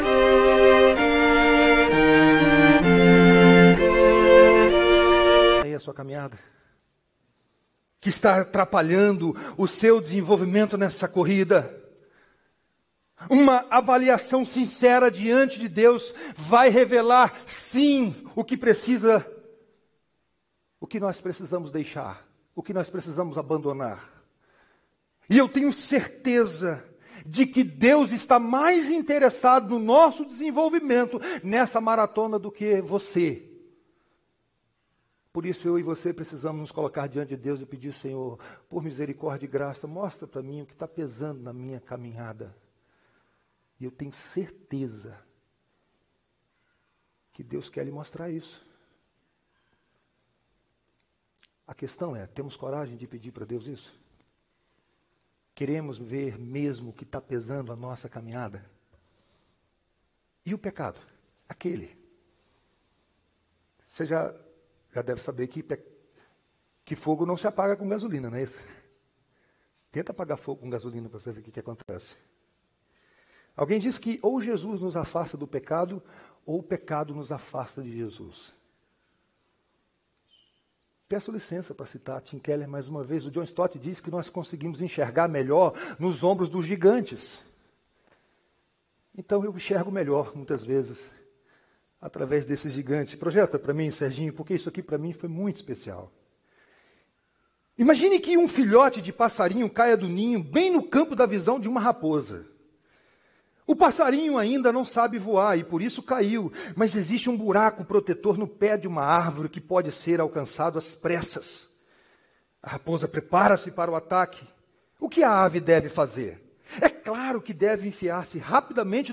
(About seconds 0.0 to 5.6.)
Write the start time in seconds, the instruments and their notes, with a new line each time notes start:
0.00 cello C4, viola G4, violin C5 D#5
0.94 cello A#3, viola D4, violin A#4 F5
1.90 cello D#3, viola D#4, violin G5
2.38 viola D4
2.80 cello F3, viola C4, violin A4 F5
3.76 cello A3, viola F4, violin C5
4.68 cello A#3, violin A#4 D5